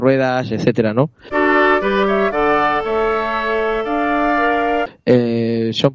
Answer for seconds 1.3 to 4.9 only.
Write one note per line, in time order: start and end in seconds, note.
1.30 1.81 D4
1.30 1.80 F#4
1.30 1.81 A4
1.30 2.06 D5
1.80 2.31 G3
1.80 2.31 G4
1.80 2.06 B4
2.07 2.31 C#5
2.07 2.31 E5
2.31 2.82 D3
2.31 4.35 A4
2.31 2.82 D5
2.31 2.82 F#5
2.84 3.85 A3
2.84 3.84 C#5
2.84 3.84 E5
3.84 4.86 D4
3.84 4.86 D5
3.84 4.86 F5
4.37 4.86 A#4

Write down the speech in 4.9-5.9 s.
Eh, son